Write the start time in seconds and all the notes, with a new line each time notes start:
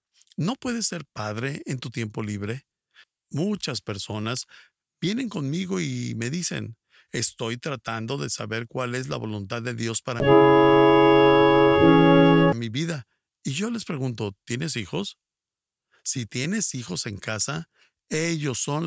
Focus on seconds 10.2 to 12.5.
10.20 C#3 E4 G#4 C#5
11.77 E3 C#4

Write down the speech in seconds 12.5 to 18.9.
mi vida. Y yo les pregunto, ¿tienes hijos? Si tienes hijos en casa, ellos son